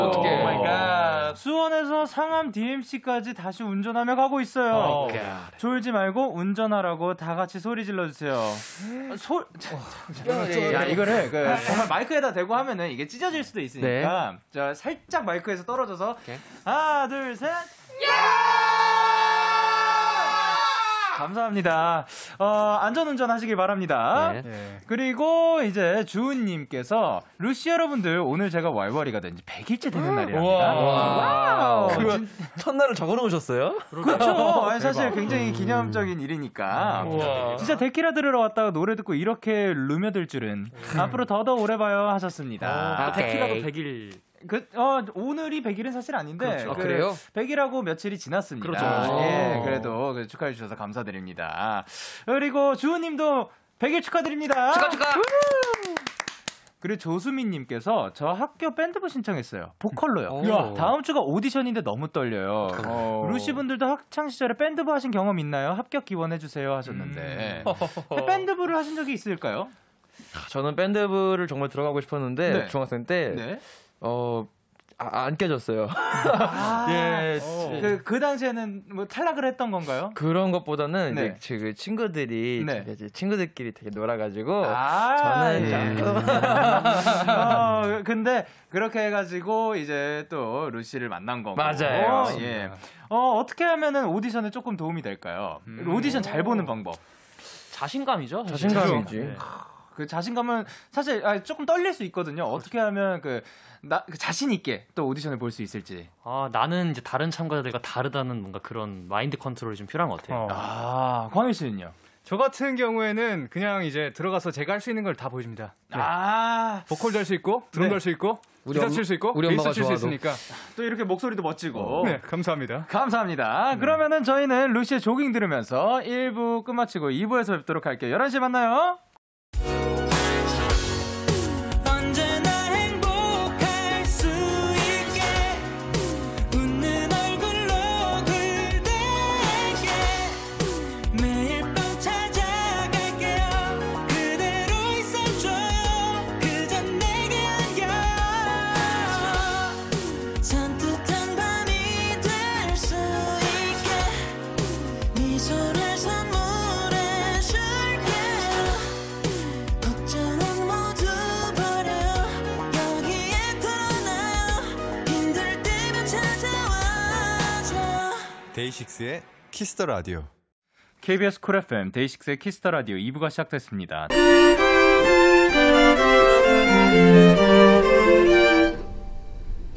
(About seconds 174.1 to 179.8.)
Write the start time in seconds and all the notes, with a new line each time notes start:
174.10 D4 F4 D5 A#5
174.56 E4 G4 C5 G5
175.03 F4 A5
175.48 B3 D4 D5 G5
175.73 F5
175.95 C4 G4 C5 E5
176.22 A#3
176.43 A3 C4 F5
176.65 G3 A#4
176.90 F3 A4
177.13 D#5
177.35 G3 G4 A#4 D5
177.81 A3 C5
178.04 F4
178.25 A#3 D5 G5
178.49 E4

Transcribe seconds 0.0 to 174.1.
어떡해. Oh my god. 수원에서 상암 DMC까지 다시 운전하며 가고 있어요. 어. 졸지 말고 운전하라고 다 같이 소리 질러주세요. 소, 야, 이거를 그 정말 마이크에다 대고 하면은 이게 찢어질 수도 있으니까 자, 살짝 마이크에서 떨어져서 하나, 둘, 셋. 감사합니다. 어, 안전운전 하시길 바랍니다. 네. 예. 그리고 이제 주은님께서 루시 여러분들 오늘 제가 왈왈이가 된 지 100일째 되는 날이랍니다. Wow. 진- 그거 첫날을 적어 놓으셨어요? 그렇죠. 아니, 사실 굉장히 기념적인 일이니까. 진짜 데키라 들으러 왔다가 노래 듣고 이렇게 루며들 줄은 앞으로 더더 오래 봐요 하셨습니다. 아, 데키라도 오케이. 100일 그, 어, 오늘이 100일은 사실 아닌데. 그렇죠. 아, 그래요? 100일하고 며칠이 지났습니다. 그렇죠. 예, 그래도 그 축하해 주셔서 감사드립니다. 그리고 주호님도 100일 축하드립니다. 축하, 축하! 그리고 조수민님께서 저 학교 밴드부 신청했어요. 보컬로요. 오. 야, 다음 주가 오디션인데 너무 떨려요. 어. 루시 분들도 학창 시절에 밴드부 하신 경험 있나요? 합격 기원해 주세요 하셨는데 밴드부를 하신 적이 있을까요? 저는 밴드부를 정말 들어가고 싶었는데 네. 중학생 때 네. 어, 아, 안 깨졌어요. 예, 그, 그 당시에는 뭐 탈락을 했던 건가요? 그런 것보다는 네. 이제 그 친구들이 네. 이제 친구들끼리 되게 놀아가지고 아, 저는 예. 조금 어, 근데 그렇게 해가지고 이제 또 루시를 만난 거고. 맞아요. 예. 어, 어떻게 하면은 오디션에 조금 도움이 될까요? 오디션 잘 보는 방법. 자신감이죠. 자신감이지. 네. 그 자신감은 사실 아, 조금 떨릴 수 있거든요. 어떻게 하면 그, 나, 그 자신 있게 또 오디션을 볼 수 있을지. 아, 나는 이제 다른 참가자들과 다르다는 뭔가 그런 마인드 컨트롤이 좀 필요한 것 같아요. 어. 아, 광일 씨는요? 저 같은 경우에는 그냥 이제 들어가서 제가 할 수 있는 걸 다 보여줍니다. 네. 아, 보컬도 할 수 있고, 드럼도 네. 할수 있고, 우리 기타 엄- 칠수 있고, 우리 베이스 엄마가 칠수 좋아하도. 있으니까. 또 이렇게 목소리도 멋지고. 네, 감사합니다. 감사합니다. 그러면은 저희는 루시의 조깅 들으면서 1부 끝마치고 2부에서 뵙도록 할게요. 11시에 만나요. 데이식스의 키스 더 라디오. KBS 쿨 FM 데이식스의 키스 더 라디오 2부가 시작됐습니다.